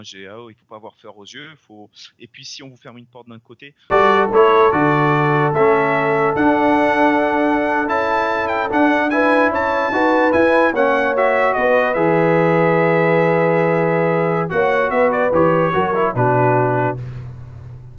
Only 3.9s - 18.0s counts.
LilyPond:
<<
  \new Staff \with { instrumentName = "trumpet" } { \time 4/4 \tempo 4 = 147 d''4 cis''4 d''2 | e''2 fis''2~ | fis''4.~ fis''16 a''4. g''8 fis''16~ | fis''8. gis''4 a''2 gis''16~ |
gis''8. fis''4 e''4 dis''4 e''16~ | e''1~ | e''2 fis''4 e''8 d''8 | cis''2 b'2 | }
  \new Staff \with { instrumentName = "horn" } { \time 4/4 a'1~ | a'1~ | a'1~ | a'8. b'4 cis''4 b'4~ b'16~ |
b'8. cis''2 b'4~ b'16~ | b'1~ | b'2 cis''4 b'4~ | b'4 ais'4 fis'2 | }
  \new Staff \with { instrumentName = "trombone" } { \time 4/4 fis'4 e'4 fis'2 | cis'2 d'2~ | d'4.~ d'16 e'2 d'16~ | d'8. e'2 fis'4 e'16~ |
e'8. cis'4 fis'2 gis'16~ | gis'1~ | gis'2 fis'2 | g'4 fis'8 e'8 d'2 | }
  \new Staff \with { instrumentName = "tuba" } { \time 4/4 g4 a4 d2 | a2 d'2~ | d'4.~ d'16 cis'2 d'16~ | d'4.~ d'16 cis'4 dis'4 e'16~ |
e'8. ais2 b4 e16~ | e1~ | e2 ais4 b4 | e4 fis4 b,2 | }
>>